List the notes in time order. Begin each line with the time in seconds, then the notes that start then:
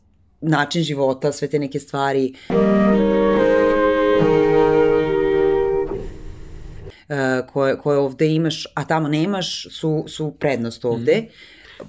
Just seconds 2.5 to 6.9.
2.50 G3 A#3 A#4 D#5
2.93 D#4 C#5
3.36 G#3 C5
3.82 G#4
4.20 D#3 A#4
5.05 G4